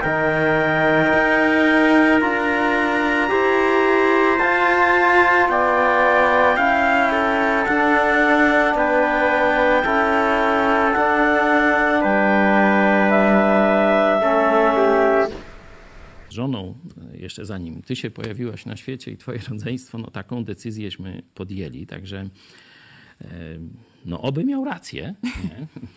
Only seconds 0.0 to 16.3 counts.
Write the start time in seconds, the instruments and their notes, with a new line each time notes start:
0.00 cello D#3, trombone D#4, trumpet A#4, clarinet G5
1.13 cello D#4
2.20 cello D4, trombone F4, clarinet A#5
3.28 cello E4, trombone G4, trumpet C5
4.38 cello F4, trombone F4, clarinet A5
5.48 cello B3, trumpet D5, clarinet G5
6.56 cello C#4, trombone E4, trumpet F5
7.11 trumpet A4
7.65 trombone D4, cello D4, clarinet F#5
8.75 cello B3, trumpet B4, clarinet G5
9.83 cello C#4, trombone E4, trumpet A4
10.92 trombone D4, cello D4, clarinet F#5
12.00 cello G3, trumpet B4, clarinet G5
13.10 clarinet E5
14.20 cello A3, trombone C#4, trumpet A4
14.76 trumpet G4